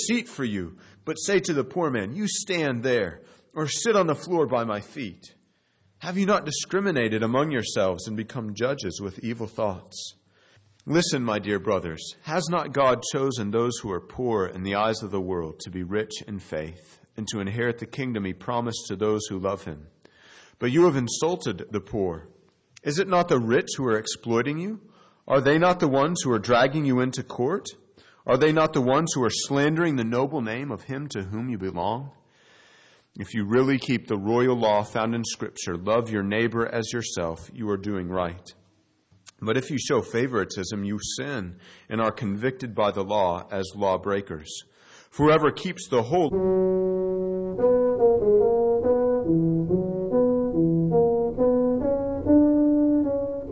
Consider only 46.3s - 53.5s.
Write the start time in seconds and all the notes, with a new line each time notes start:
46.30 F#3
47.58 B3
47.98 A#3
48.20 G#3
48.40 A#3
48.82 B3
49.24 E3
49.69 F#3
50.10 B3
50.53 E3
50.90 A#3
51.37 B3
51.80 C#4
52.26 D4
53.03 C#4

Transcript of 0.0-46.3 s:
seat for you, but say to the poor man, You stand there, or sit on the floor by my feet. Have you not discriminated among yourselves and become judges with evil thoughts? Listen, my dear brothers, has not God chosen those who are poor in the eyes of the world to be rich in faith and to inherit the kingdom he promised to those who love him? But you have insulted the poor. Is it not the rich who are exploiting you? Are they not the ones who are dragging you into court? Are they not the ones who are slandering the noble name of him to whom you belong? If you really keep the royal law found in Scripture, love your neighbor as yourself, you are doing right. But if you show favoritism, you sin and are convicted by the law as lawbreakers. Whoever keeps the whole